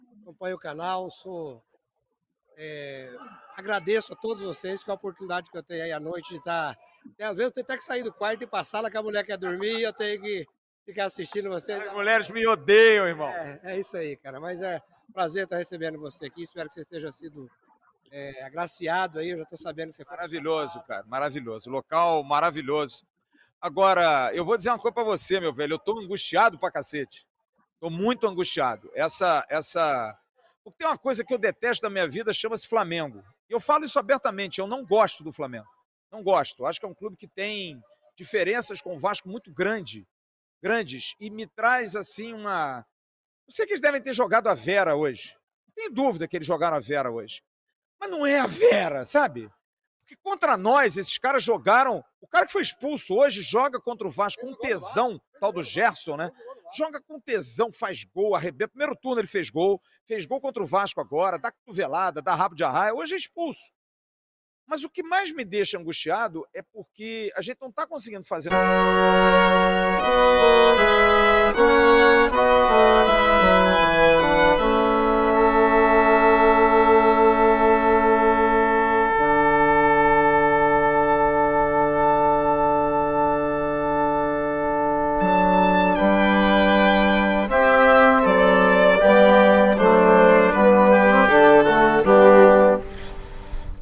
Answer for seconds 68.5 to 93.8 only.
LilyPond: <<
  \new Staff \with { instrumentName = "violin" } { \time 4/4 \tempo 4 = 79 cis''2 dis''4 e''4 | fis''4 dis''4 e''8. gis''8. fis''8 | e''1~ | e''2 fis''2~ |
fis''1~ | fis''2 a''4 g''4~ | g''4 e''4 d''2 | c''4 b'4 a'4 g'4 | }
  \new Staff \with { instrumentName = "oboe" } { \time 4/4 ais'2 b'2 | cis''4 b'2.~ | b'4 a'2.~ | a'1~ |
a'1~ | a'2. b'4~ | b'4 g'4 a'4 g'4 | d'4. g'4 fis'8 d'4 | }
  \new Staff \with { instrumentName = "trombone" } { \time 4/4 fis'2. gis'4 | cis'4 fis'4 e'4. d'8 | cis'1~ | cis'2 d'2~ |
d'1~ | d'1~ | d'4 c'2 b4 | a4 b8. c'16 d'8 a8 b4 | }
  \new Staff \with { instrumentName = "bassoon" } { \time 4/4 fis2 b8 ais8 gis4 | ais4 b8 a8 gis8 fis8 e4 | a1~ | a2 d2~ |
d1~ | d2 fis4 g4~ | g4 c'4 fis4 g4 | fis4 g4 d4 g4 | }
>>